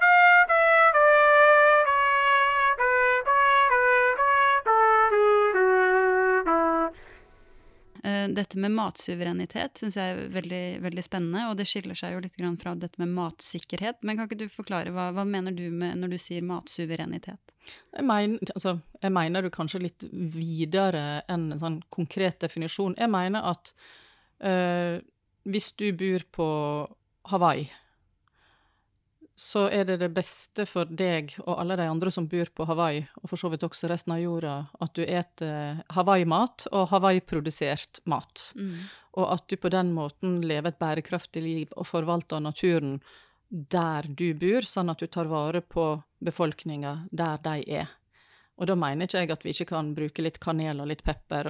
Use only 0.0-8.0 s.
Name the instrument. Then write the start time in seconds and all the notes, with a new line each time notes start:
trumpet
0.00 F5
0.48 E5
0.93 D5
1.85 C#5
2.78 B4
3.25 C#5
3.70 B4
4.16 C#5
4.66 A4
5.10 G#4
5.54 F#4
6.46 E4